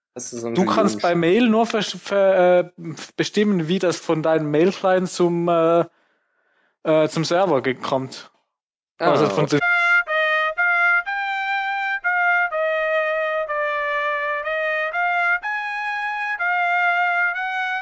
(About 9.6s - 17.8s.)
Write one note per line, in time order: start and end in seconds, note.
9.60 10.06 F5
10.06 10.55 D#5
10.56 11.05 F5
11.05 12.02 G5
12.03 12.50 F5
12.50 13.47 D#5
13.47 14.43 D5
14.43 14.91 D#5
14.92 15.40 F5
15.42 16.39 G#5
16.39 17.34 F5
17.34 17.82 F#5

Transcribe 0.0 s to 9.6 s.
Du kannst bei Mail nur ver, ver, äh, bestimmen, wie das von deinem Mail-Client zum, äh, äh, zum Server kommt. Ah, also von, okay.